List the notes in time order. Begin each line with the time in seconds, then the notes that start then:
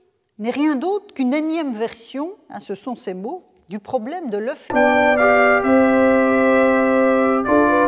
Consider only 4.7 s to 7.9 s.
4.70 B3 D4 D5 G5
5.17 G4 F5
5.63 C4 C5 E5
7.43 D4 F4 A4 D5
7.68 B4